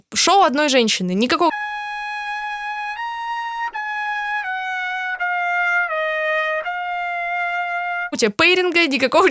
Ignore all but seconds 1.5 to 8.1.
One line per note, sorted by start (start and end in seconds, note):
1.50 2.96 G#5
2.96 3.69 A#5
3.73 4.43 G#5
4.43 5.17 F#5
5.19 5.89 F5
5.89 6.62 D#5
6.64 8.11 F5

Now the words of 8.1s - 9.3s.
у тебя пейринга, никакого